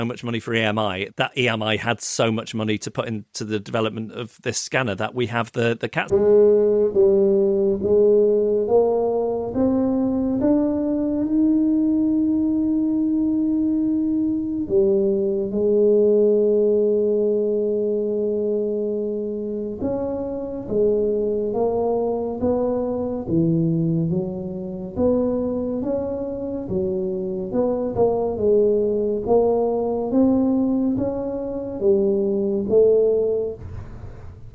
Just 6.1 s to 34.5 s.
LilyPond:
\new Staff \with { instrumentName = "tuba" } { \time 4/4 \tempo 4 = 70 gis4 g4 gis4 ais4 | c'4 d'4 dis'2~ | dis'2 g4 gis4~ | gis1 |
cis'4 gis4 ais4 b4 | e4 fis4 b4 cis'4 | fis4 b8 ais8 gis4 ais4 | c'4 cis'4 g4 a4 | }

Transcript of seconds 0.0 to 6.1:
much money for EMI that EMI had so much money to put into the development of this scanner that we have the the CAT